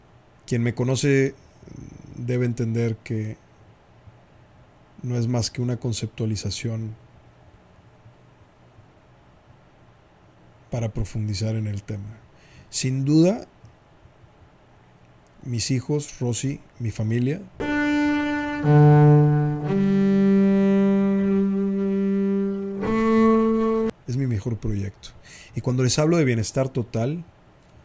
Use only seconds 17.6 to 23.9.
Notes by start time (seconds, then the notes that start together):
17.60 D4
18.63 D3
19.67 G3
22.85 A3